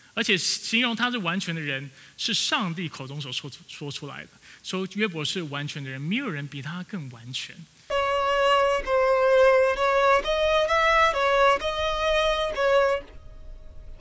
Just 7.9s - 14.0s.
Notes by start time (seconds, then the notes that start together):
7.90 C#5
8.85 C5
9.76 C#5
10.24 D#5
10.67 E5
11.13 C#5
11.60 D#5
12.55 C#5